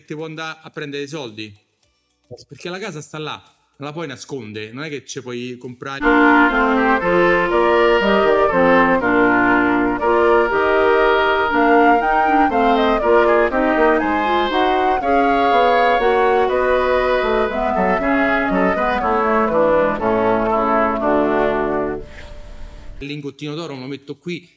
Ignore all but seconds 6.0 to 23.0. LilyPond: <<
  \new Staff \with { instrumentName = "flute" } { \time 4/4 \tempo 4 = 120 ais'4 c''2 d''4 | dis''8 d''8 c''4 ais'2 | d''4 dis''2 f''4 | g''4 f''8 dis''8 d''4 dis''4 |
gis''4 fis''4 f''2 | fis''4 dis''2 e''4~ | e''4 dis''4 cis''4 b'4 | a'2 fis'2 | }
  \new Staff \with { instrumentName = "oboe" } { \time 4/4 f'4. g'8 a'4 ais'4~ | ais'4 a'4 f'2 | ais'1~ | ais'4 c''4 ais'8 gis'8 g'4 |
c''2 cis''2~ | cis''4 b'2~ b'8 a'8 | gis'4 a'8 b'8 e'4 d'4 | cis'4 e'4 d'2 | }
  \new Staff \with { instrumentName = "clarinet" } { \time 4/4 d'4 c'4 f'2 | g'4 c'4 d'2 | f'4 g'2 d'4 | dis'8 d'8 c'4 f'4 dis'4~ |
dis'8 f'8 fis'4 gis'2 | fis'2. b4 | cis'4. b4 a4 gis8 | a1 | }
  \new Staff \with { instrumentName = "bassoon" } { \time 4/4 ais4 a4 f4 ais4 | g8 dis8 f4 ais,2 | ais4 dis2 ais4 | dis'4 a4 ais4 c'8 ais8 |
gis4 dis'4 cis'4 b4 | ais4 b4. a8 gis8 fis8 | cis4 fis8 gis8 a4 e4 | a,4 cis4 d2 | }
>>